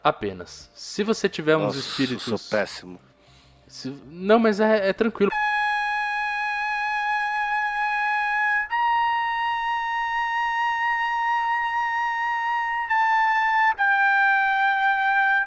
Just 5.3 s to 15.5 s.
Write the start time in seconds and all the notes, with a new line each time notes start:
5.30 G#5
8.69 A#5
12.89 A5
13.77 G5